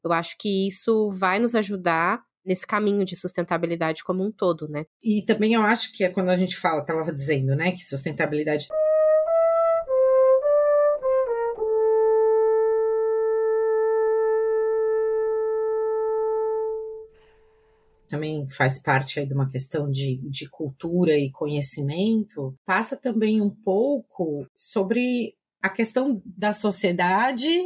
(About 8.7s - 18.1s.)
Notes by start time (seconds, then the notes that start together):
8.70 D#5
9.26 E5
9.87 C5
10.41 D5
11.01 C5
11.27 A#4
11.57 A4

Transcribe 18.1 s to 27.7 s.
também faz parte aí de uma questão de, de cultura e conhecimento, passa também um pouco sobre a questão da sociedade,